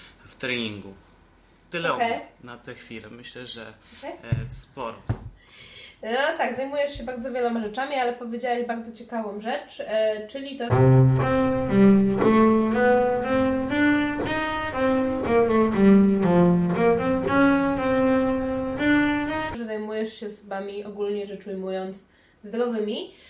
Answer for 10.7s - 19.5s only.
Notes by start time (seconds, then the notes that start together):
10.70 C3
11.22 C4
11.69 G3
12.23 A3
12.73 B3
13.23 C4
13.70 D4
14.25 D#4
14.73 C4
15.26 A#3
15.48 A3
15.74 G3
16.23 F3
16.75 A#3
16.98 C4
17.27 C#4
17.77 C4
18.78 D4
19.27 D#4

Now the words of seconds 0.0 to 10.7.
w treningu. Tyle okay. na tę chwilę. Myślę, że okay. sporo. No tak, zajmujesz się bardzo wieloma rzeczami, ale powiedziałeś bardzo ciekawą rzecz, e, czyli to,